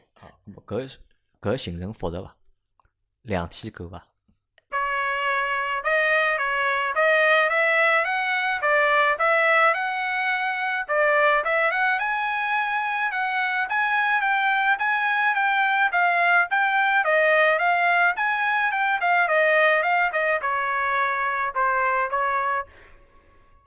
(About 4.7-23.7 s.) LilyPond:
\new Staff \with { instrumentName = "trumpet" } { \time 4/4 \tempo 4 = 107 cis''2 dis''4 cis''4 | dis''4 e''4 fis''4 d''4 | e''4 fis''2 d''4 | e''8 fis''8 gis''2 fis''4 |
gis''4 g''4 gis''4 g''4 | f''4 g''4 dis''4 f''4 | gis''4 g''8 f''8 dis''4 f''8 dis''8 | cis''2 c''4 cis''4 | }